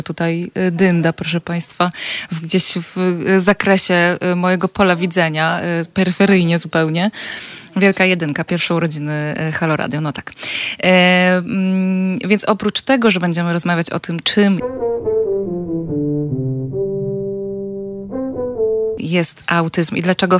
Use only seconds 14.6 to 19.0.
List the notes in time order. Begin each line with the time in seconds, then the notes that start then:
14.60 C4
14.78 A#3
15.04 A3
15.24 G3
15.45 F3
15.65 E3
15.88 D3
16.29 C3
16.71 G3
18.11 C4
18.35 B3
18.55 A3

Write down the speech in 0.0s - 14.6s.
tutaj e, dynda, proszę Państwa, gdzieś w zakresie mojego pola widzenia, peryferyjnie zupełnie. Wielka jedynka, pierwsze urodziny e, Halo Radio, no tak. E, mm, więc oprócz tego, że będziemy rozmawiać o tym, czym